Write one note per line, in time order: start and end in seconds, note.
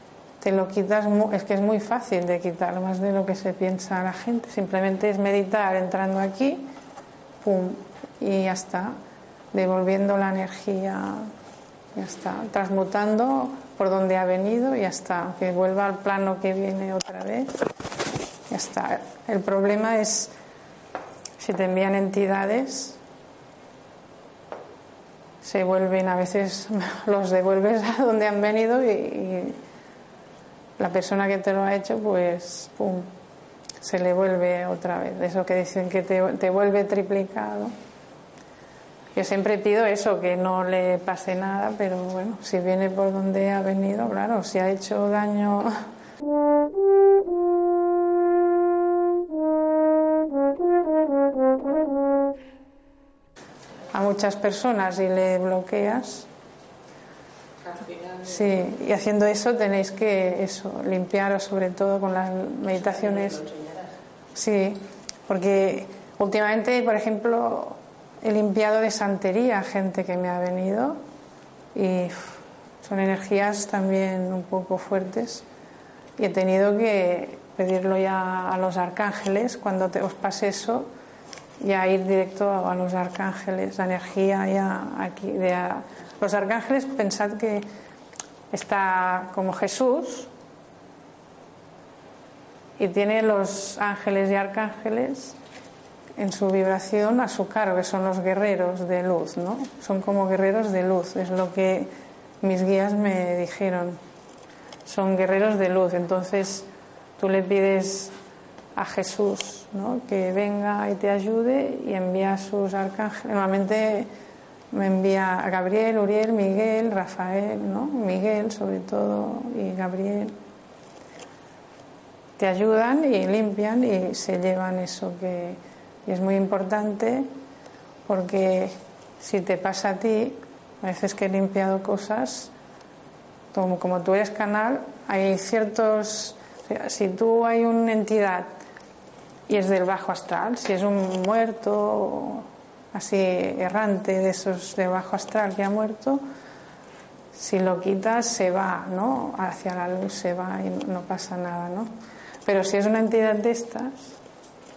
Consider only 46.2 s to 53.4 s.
46.20 46.71 D4
46.73 47.24 G4
47.26 49.28 F4
49.28 50.28 D#4
50.28 50.54 C#4
50.58 50.84 F4
50.84 51.06 D#4
51.06 51.32 C#4
51.33 51.58 C4
51.62 51.72 C#4
51.72 51.84 D#4
51.84 52.36 C#4